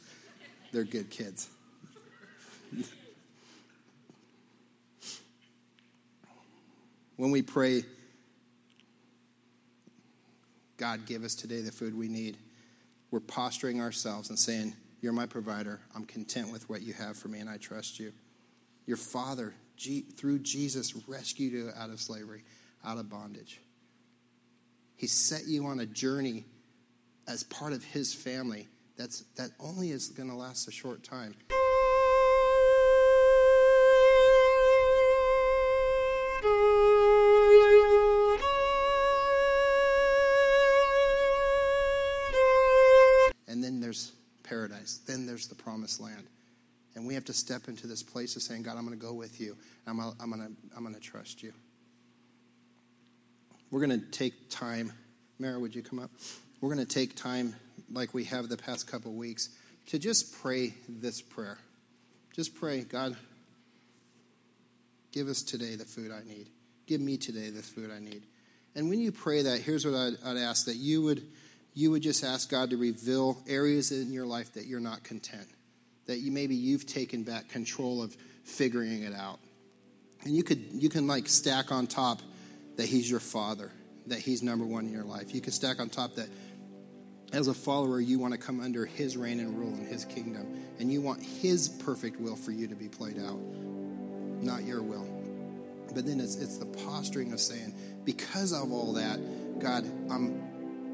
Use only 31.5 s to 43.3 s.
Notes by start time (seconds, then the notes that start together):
31.50 C5
36.41 G#4
38.41 C#5
42.32 C5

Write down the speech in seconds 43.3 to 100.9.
And then there's paradise, then there's the promised land. And we have to step into this place of saying, God, I'm going to go with you. I'm, I'm going to I'm going to trust you. We're going to take time. Mara, would you come up? We're going to take time, like we have the past couple weeks, to just pray this prayer. Just pray, God, give us today the food I need. Give me today the food I need. And when you pray that, here's what I'd, I'd ask that you would, you would just ask God to reveal areas in your life that you're not content, that you maybe you've taken back control of figuring it out. And you could you can like stack on top that he's your father, that he's number one in your life. You can stack on top that as a follower, you want to come under his reign and rule in his kingdom, and you want his perfect will for you to be played out, not your will. But then it's, it's the posturing of saying, because of all that, God, I'm,